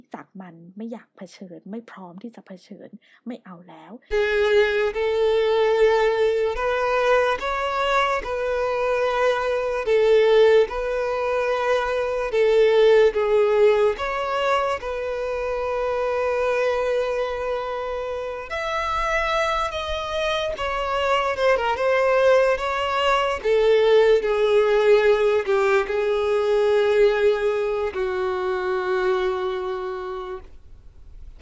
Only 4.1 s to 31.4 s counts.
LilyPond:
\new Staff \with { instrumentName = "violin" } { \time 4/4 \tempo 4 = 73 gis'4 a'2 b'4 | cis''4 b'2 a'4 | b'2 a'4 gis'4 | cis''4 b'2.~ |
b'4. e''4. dis''4 | cis''4 c''16 ais'16 c''4 cis''4 a'8~ | a'8 gis'4. g'8 gis'4.~ | gis'4 fis'2. | }